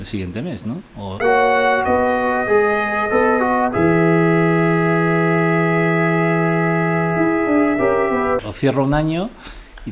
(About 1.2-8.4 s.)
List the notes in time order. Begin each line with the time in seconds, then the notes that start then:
1.20 A#3 F#4 C#5 F#5
1.84 B3 B4 D#5
2.47 G#3 G#4
3.10 B3 A4
3.40 F#4
3.71 E3 G#4 E5
7.16 E4
7.46 D4
7.78 C#4 G4 A#4
8.10 B3 B4